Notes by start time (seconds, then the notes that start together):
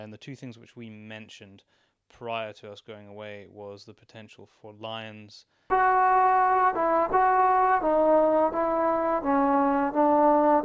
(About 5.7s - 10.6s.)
5.70 F#4
6.74 E4
7.12 F#4
7.81 D#4
8.52 E4
9.22 C#4
9.93 D4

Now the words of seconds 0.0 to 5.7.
And the two things which we mentioned prior to us going away was the potential for lions